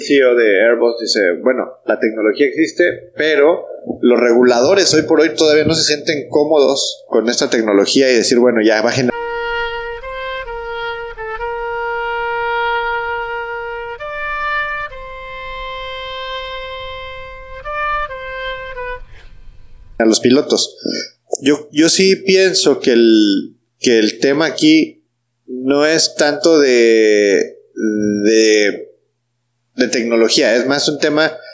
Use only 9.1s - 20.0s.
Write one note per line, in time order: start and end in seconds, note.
9.10 10.01 A#4
10.02 10.45 C5
10.45 11.14 A#4
11.16 11.39 A4
11.39 13.98 A#4
13.98 14.89 D5
14.90 17.63 C5
17.64 18.08 D5
18.08 18.75 C5
18.75 18.98 B4